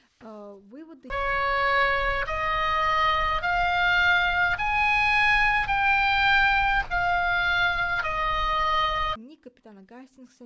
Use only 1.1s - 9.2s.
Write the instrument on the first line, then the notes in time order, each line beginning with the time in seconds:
oboe
1.10 C#5
2.26 D#5
3.41 F5
4.58 G#5
5.67 G5
6.90 F5
8.03 D#5